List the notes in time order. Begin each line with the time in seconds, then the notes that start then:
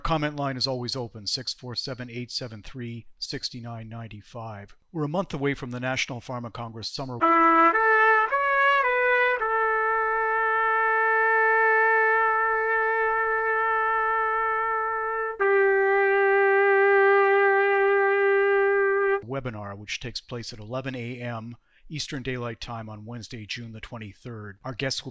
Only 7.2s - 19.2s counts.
7.21 E4
7.73 A4
8.30 C#5
8.83 B4
9.40 A4
15.39 G4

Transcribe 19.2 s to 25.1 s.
Webinar, which takes place at 11 a.m. Eastern Daylight Time on Wednesday, June the 23rd. Our guests will